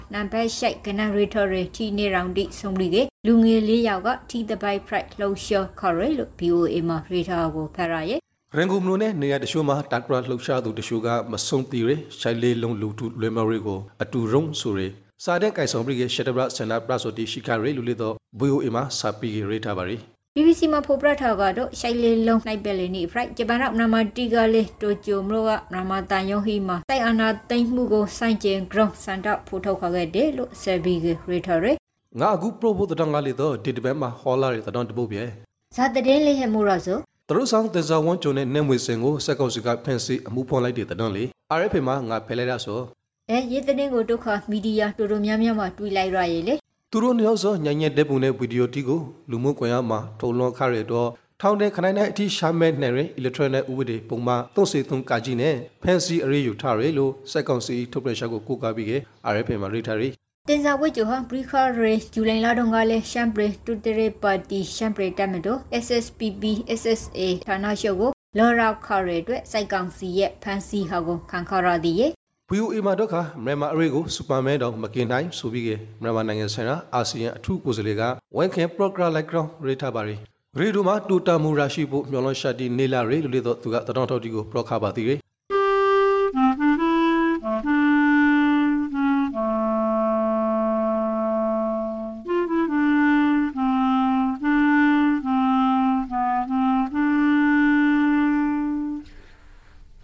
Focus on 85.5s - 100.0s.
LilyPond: \new Staff \with { instrumentName = "clarinet" } { \time 4/4 \tempo 4 = 142 g'2 c'8 d'8 e'4~ | e'8 a8 d'2. | cis'4 a2.~ | a1 |
f'8 e'8 d'2 c'4~ | c'4 d'2 c'4~ | c'4 b4 c'4 d'4~ | d'1 | }